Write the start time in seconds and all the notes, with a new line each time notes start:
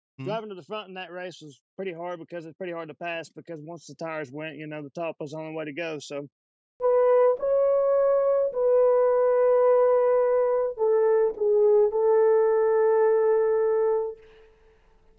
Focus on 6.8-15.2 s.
6.80 B4
7.39 C#5
8.52 B4
10.77 A4
11.36 G#4
11.91 A4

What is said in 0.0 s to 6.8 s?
Mhm. driving to the front in that race was pretty hard because it's pretty hard to pass because once the tires went, you know, the top was the only way to go. So